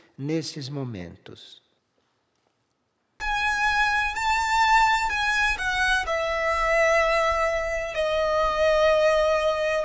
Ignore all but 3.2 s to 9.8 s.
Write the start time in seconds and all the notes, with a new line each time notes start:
3.20 G#5
4.15 A5
5.09 G#5
5.58 F#5
6.06 E5
7.94 D#5